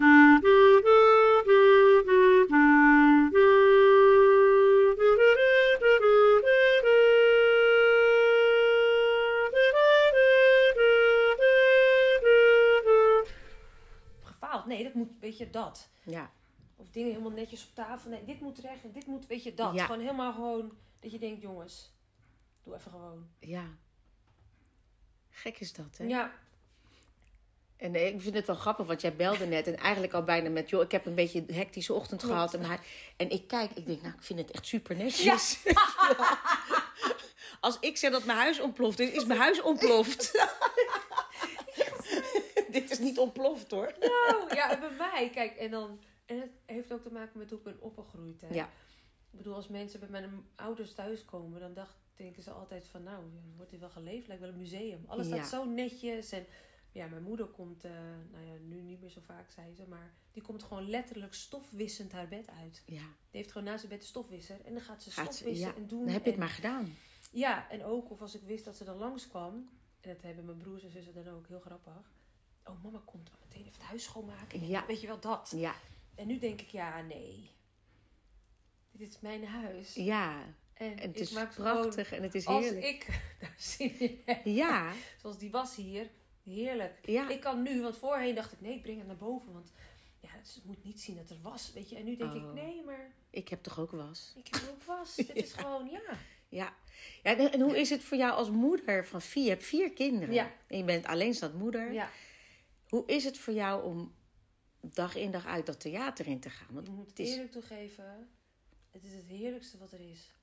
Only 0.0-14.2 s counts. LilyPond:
\new Staff \with { instrumentName = "clarinet" } { \time 4/4 \tempo 4 = 145 d'4 g'4 a'4. g'8~ | g'4 fis'4 d'2 | g'1 | gis'8 ais'8 c''4 ais'8 gis'4 c''8~ |
c''8 ais'2.~ ais'8~ | ais'2. c''8 d''8~ | d''8 c''4. ais'4. c''8~ | c''4. ais'4. a'4 | }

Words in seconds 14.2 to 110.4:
gefaald. Nee, dat moet, weet je, dat. Ja, Of dingen helemaal netjes op tafel. Nee, dit moet recht en dit moet, weet je, dat. Ja. Gewoon helemaal gewoon dat je denkt, jongens, doe even gewoon. ja. Gek is dat, hè? Ja, En eh, ik vind het wel grappig, want jij belde net en eigenlijk al bijna met... joh, ik heb een beetje een hectische ochtend Klopt. gehad. En, en ik kijk, ik denk, nou, ik vind het echt super netjes. Als ik zeg dat mijn huis ontploft is, is mijn huis ontploft. Niet ontploft, hoor. Nou, ja, en bij mij, kijk, en dan. En het heeft ook te maken met hoe ik ben opgegroeid. Hè? Ja. Ik bedoel, als mensen bij mijn ouders thuiskomen, dan dacht, denken ze altijd van, nou, wordt hier wel geleefd? Lijkt wel een museum. Alles Ja. staat zo netjes. En ja, mijn moeder komt, eh, nou ja, nu niet meer zo vaak, zei ze, maar die komt gewoon letterlijk stofwissend haar bed uit. Ja. Die heeft gewoon naast het bed een stofwisser en dan gaat ze Gaat ze- stofwissen ja, en doen. Dan heb je het en- maar gedaan. Ja, en ook, of als ik wist dat ze dan langskwam, en dat hebben mijn broers en zussen dan ook, heel grappig. Oh, mama komt meteen even het huis schoonmaken. Ja. Weet je wel, dat. Ja. En nu denk ik, ja, nee. Dit is mijn huis. Ja. En, En het is prachtig en het is gewoon, als heerlijk. ik daar zin in heb, Ja. zoals die was hier, heerlijk. Ja. Ik kan nu, want voorheen dacht ik, nee, ik breng het naar boven. Want ja, ze moet niet zien dat er was, weet je. En nu denk ik, Oh. nee, maar Ik heb toch ook was. ik heb ook was. Dit is gewoon, ja. Ja. ja en, en hoe is het voor jou als moeder van vier? Je hebt vier kinderen. Ja. En je bent alleenstaand moeder. Ja, Hoe is het voor jou om dag in dag uit dat theater in te gaan? Want ik moet het is, eerlijk toegeven, het is het heerlijkste wat er is.